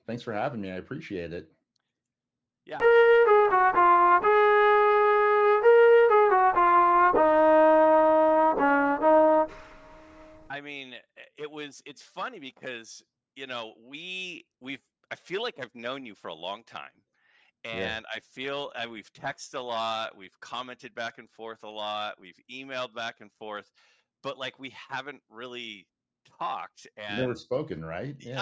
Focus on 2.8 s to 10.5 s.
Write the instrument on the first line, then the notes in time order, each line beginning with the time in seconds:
trombone
2.80 A#4
3.26 G#4
3.51 F#4
3.75 F4
4.23 G#4
5.62 A#4
6.09 G#4
6.30 F#4
6.55 F4
7.15 D#4
8.58 C#4
9.01 D#4